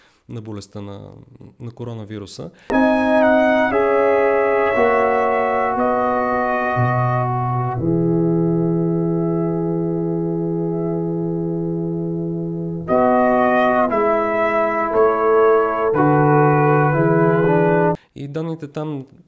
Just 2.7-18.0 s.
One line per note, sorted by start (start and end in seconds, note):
2.70 3.70 C4
2.70 3.71 D#4
2.70 3.70 D#5
2.70 3.22 G#5
3.22 3.71 F#5
3.70 4.71 C#4
3.70 4.73 G#4
3.70 5.73 C#5
3.70 5.75 E5
4.75 5.75 A#3
4.75 7.78 F#4
5.73 6.76 B3
5.73 14.89 B4
5.73 7.27 D#5
6.76 7.77 B2
7.27 12.86 E5
7.78 12.87 E3
7.78 12.87 G#4
12.87 13.90 B3
12.87 13.88 F#4
12.87 13.89 D#5
13.88 14.92 G#3
13.88 15.91 E4
13.88 14.92 E5
14.90 15.92 A3
14.90 16.93 A4
14.90 15.93 C#5
15.92 16.94 D3
15.92 16.92 F#4
15.92 17.95 B4
16.92 17.95 E3
16.92 17.43 E4
16.92 17.95 G#4
17.46 17.95 D4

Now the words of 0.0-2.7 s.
на болестта на, на коронавируса.